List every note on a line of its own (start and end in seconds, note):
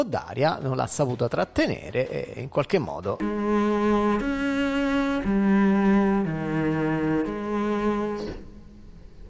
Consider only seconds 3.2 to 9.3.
3.20 4.20 G#3
4.20 5.22 C#4
5.24 6.25 G3
6.25 7.24 D#3
7.24 8.26 G#3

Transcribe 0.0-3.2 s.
d'aria, non l'ha saputo trattenere e in qualche modo,